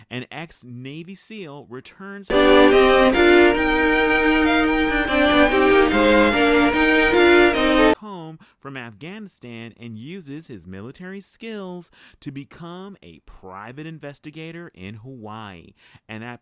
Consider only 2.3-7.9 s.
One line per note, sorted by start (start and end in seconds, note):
2.30 2.71 B3
2.30 2.73 D4
2.30 3.11 G4
2.30 2.71 D5
2.71 3.12 C4
2.71 3.14 C4
2.71 3.12 D#5
3.11 3.54 D4
3.11 3.53 F4
3.11 5.06 A#4
3.11 3.54 F5
3.53 5.07 D#4
3.53 4.88 D#4
3.53 4.45 G5
4.45 4.65 F5
4.66 5.89 G5
4.88 5.08 D4
5.07 5.28 C4
5.07 5.49 D4
5.07 5.48 D5
5.31 5.51 B3
5.49 5.70 C4
5.49 6.31 D#4
5.49 5.92 G4
5.70 5.91 A#3
5.89 6.33 G#3
5.89 6.31 C5
5.89 6.71 F5
6.31 6.72 A#3
6.31 6.72 D4
6.31 7.75 A#4
6.72 7.14 D#4
6.72 7.10 D#4
6.72 7.13 G5
7.10 7.51 F4
7.10 7.53 F5
7.16 7.54 D4
7.53 7.94 C4
7.53 7.94 D#4
7.53 7.94 D#5
7.77 7.94 A4